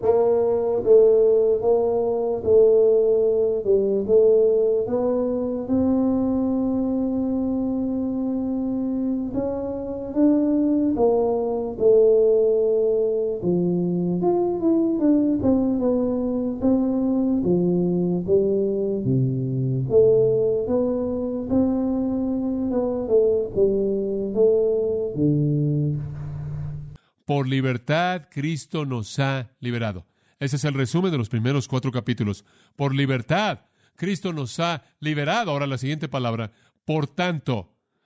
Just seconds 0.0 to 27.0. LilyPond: \new Staff \with { instrumentName = "tuba" } { \time 4/4 \tempo 4 = 74 ais4 a4 ais4 a4~ | a8 g8 a4 b4 c'4~ | c'2.~ c'8 cis'8~ | cis'8 d'4 ais4 a4.~ |
a8 f4 f'8 e'8 d'8 c'8 b8~ | b8 c'4 f4 g4 c8~ | c8 a4 b4 c'4. | b8 a8 g4 a4 d4 | }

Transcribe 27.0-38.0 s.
Por libertad Cristo nos ha liberado. Ese es el resumen de los primeros cuatro capítulos. Por libertad Cristo nos ha liberado. Ahora la siguiente palabra. Por tanto,